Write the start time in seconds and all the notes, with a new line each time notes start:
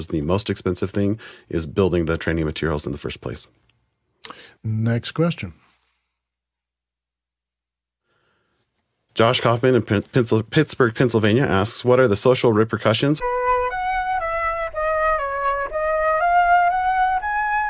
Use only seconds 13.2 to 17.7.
13.20 B4
13.70 F#5
14.20 E5
14.73 D#5
15.18 C#5
15.70 D#5
16.20 F5
16.69 F#5
17.21 G#5